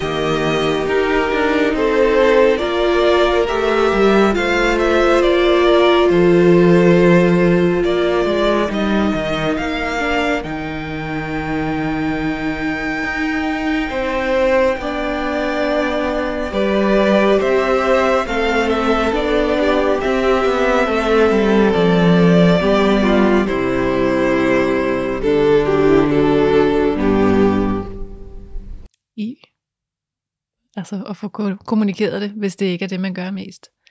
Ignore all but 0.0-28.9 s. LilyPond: <<
  \new Staff \with { instrumentName = "violin" } { \time 4/4 \tempo 4 = 69 dis''4 ais'4 c''4 d''4 | e''4 f''8 e''8 d''4 c''4~ | c''4 d''4 dis''4 f''4 | g''1~ |
g''2. d''4 | e''4 f''8 e''8 d''4 e''4~ | e''4 d''2 c''4~ | c''4 a'8 g'8 a'4 g'4 | }
  \new Staff \with { instrumentName = "violin" } { \time 4/4 g'2 a'4 ais'4~ | ais'4 c''4. ais'8 a'4~ | a'4 ais'2.~ | ais'1 |
c''4 d''2 b'4 | c''4 a'4. g'4. | a'2 g'8 f'8 e'4~ | e'4 d'2. | }
  \new Staff \with { instrumentName = "viola" } { \time 4/4 ais4 dis'2 f'4 | g'4 f'2.~ | f'2 dis'4. d'8 | dis'1~ |
dis'4 d'2 g'4~ | g'4 c'4 d'4 c'4~ | c'2 b4 g4~ | g4. fis16 e16 fis4 b4 | }
  \new Staff \with { instrumentName = "cello" } { \time 4/4 dis4 dis'8 d'8 c'4 ais4 | a8 g8 a4 ais4 f4~ | f4 ais8 gis8 g8 dis8 ais4 | dis2. dis'4 |
c'4 b2 g4 | c'4 a4 b4 c'8 b8 | a8 g8 f4 g4 c4~ | c4 d2 g,4 | }
>>